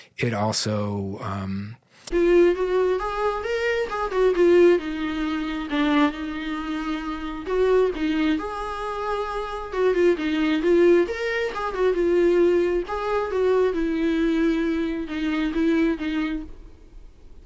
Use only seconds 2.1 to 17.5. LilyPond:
\new Staff \with { instrumentName = "viola" } { \time 4/4 \tempo 4 = 134 f'4 fis'4 gis'4 ais'4 | gis'8 fis'8 f'4 dis'2 | d'4 dis'2. | fis'4 dis'4 gis'2~ |
gis'4 fis'8 f'8 dis'4 f'4 | ais'4 gis'8 fis'8 f'2 | gis'4 fis'4 e'2~ | e'4 dis'4 e'4 dis'4 | }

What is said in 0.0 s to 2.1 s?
it also um,